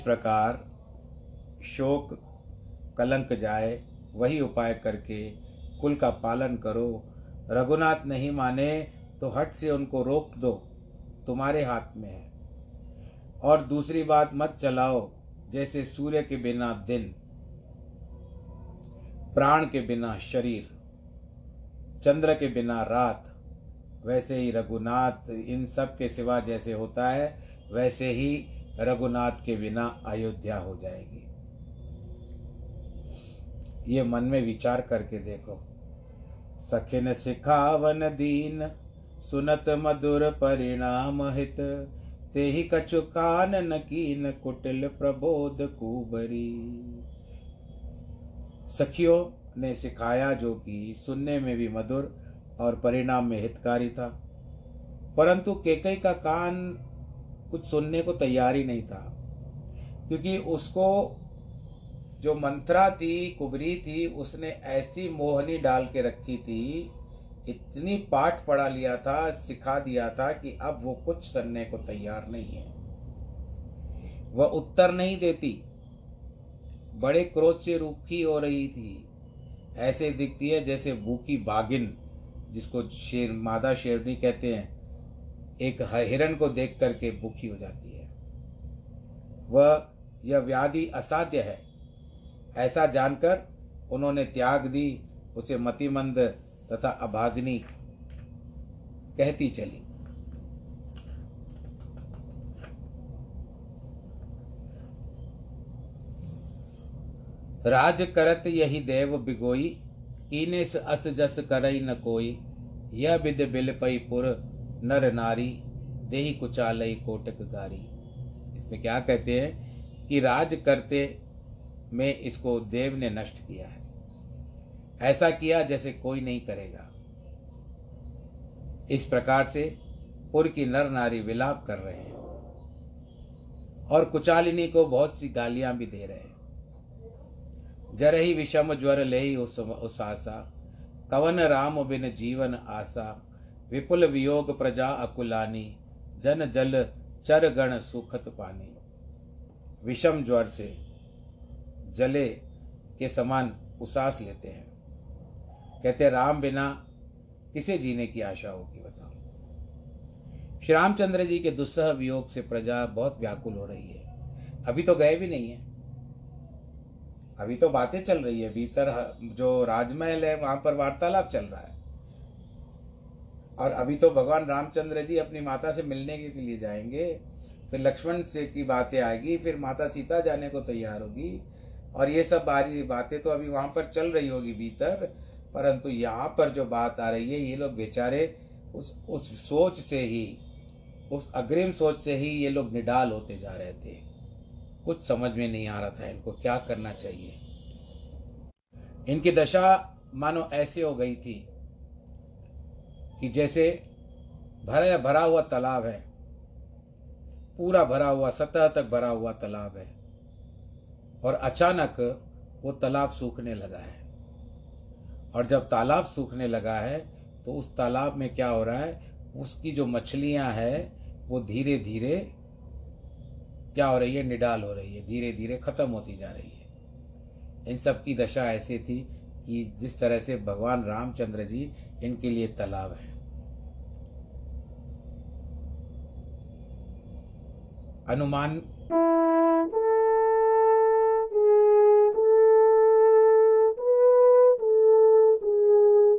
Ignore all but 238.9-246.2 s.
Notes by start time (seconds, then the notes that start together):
238.90 E4
239.72 A4
241.31 G#4
242.14 A4
243.77 B4
244.58 A4
245.41 G#4